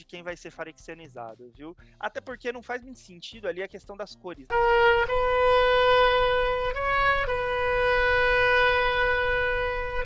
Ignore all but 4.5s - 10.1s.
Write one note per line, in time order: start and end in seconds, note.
4.50 5.06 A#4
5.08 6.74 B4
6.74 7.27 C#5
7.27 10.05 B4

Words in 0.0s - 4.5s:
quem vai ser farexianizado, viu? Até porque não faz muito sentido ali a questão das cores,